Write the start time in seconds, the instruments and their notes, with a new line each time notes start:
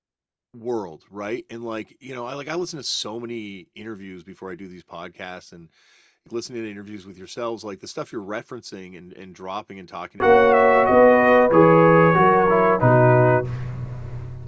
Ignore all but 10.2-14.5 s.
10.20 tuba A#3, trombone F#4, horn C#5, trumpet F#5
10.53 trumpet E5
10.85 tuba B3, horn B4, trumpet D#5
11.51 tuba E3, trombone G#4, trumpet C#5
12.14 tuba F#3, trombone F#4, horn A#4
12.49 trombone E4
12.79 tuba B2, trombone D#4, horn F#4, trumpet B4